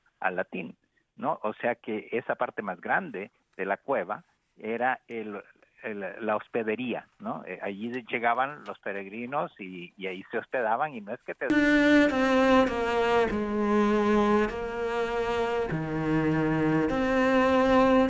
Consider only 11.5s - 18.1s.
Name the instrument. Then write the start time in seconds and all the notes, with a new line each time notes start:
cello
11.50 D4
12.09 C4
12.67 A#3
13.31 G#3
14.49 A#3
15.71 D#3
16.89 C4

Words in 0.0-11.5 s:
al latín, ¿no? O sea que esa parte más grande de la cueva era el, la hospedería, ¿no? Eh, allí llegaban los peregrinos y, y, ahí se hospedaban y no es que te